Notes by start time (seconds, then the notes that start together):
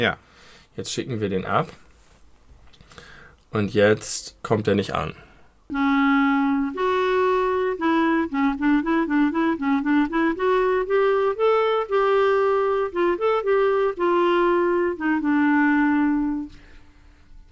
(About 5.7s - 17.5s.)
5.70 C#4
6.74 F#4
7.77 E4
8.29 C#4
8.58 D4
8.83 E4
9.06 D4
9.31 E4
9.57 C#4
9.81 D4
10.09 E4
10.35 F#4
10.86 G4
11.35 A4
11.88 G4
12.92 F4
13.18 A4
13.43 G4
13.97 F4
14.96 D#4
15.20 D4